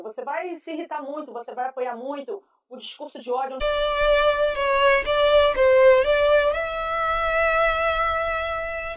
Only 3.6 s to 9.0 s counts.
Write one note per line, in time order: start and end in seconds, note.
3.60 4.55 D5
4.55 5.03 C#5
5.05 5.54 D5
5.55 6.04 C5
6.04 6.53 D5
6.53 8.96 E5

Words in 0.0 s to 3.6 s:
Você vai se irritar muito, você vai apoiar muito, o discurso de ódio é um